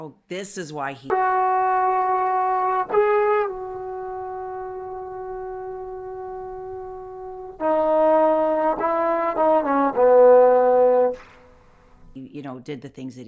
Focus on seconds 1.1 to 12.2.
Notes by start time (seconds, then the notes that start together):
1.10 F#4
2.92 G#4
3.48 F#4
7.59 D#4
8.79 E4
9.36 D#4
9.64 C#4
9.95 B3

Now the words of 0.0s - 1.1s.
oh, this is why he,